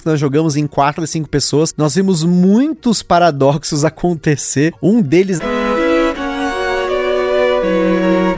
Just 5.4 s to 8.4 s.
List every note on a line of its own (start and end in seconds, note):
5.40 5.77 G#3
5.40 5.75 B3
5.40 6.15 B4
5.40 6.14 E5
5.75 6.14 C#4
5.75 6.13 E4
6.15 6.88 A#3
6.15 6.52 C#4
6.15 7.26 C#5
6.15 6.88 F#5
6.52 7.61 F#4
6.88 7.61 B3
6.88 7.62 D5
7.26 8.00 B4
7.61 8.36 F#3
7.61 8.36 E4
7.61 8.36 C#5
8.00 8.37 A#4